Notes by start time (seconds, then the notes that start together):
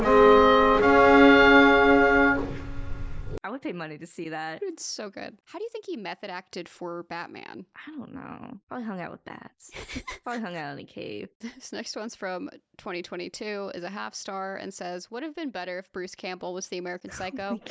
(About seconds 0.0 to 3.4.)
0.00 G#3 C4 G#4 D#5
0.80 C#4 F5